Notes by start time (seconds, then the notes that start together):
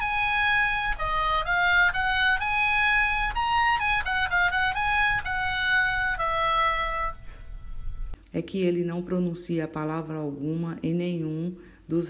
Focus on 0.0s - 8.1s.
0.00 G#5
0.98 D#5
1.45 F5
1.93 F#5
2.39 G#5
3.35 A#5
3.79 G#5
4.05 F#5
4.30 F5
4.51 F#5
4.74 G#5
5.24 F#5
6.18 E5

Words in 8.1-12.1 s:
é que ele não pronuncia palavra alguma em nenhum dos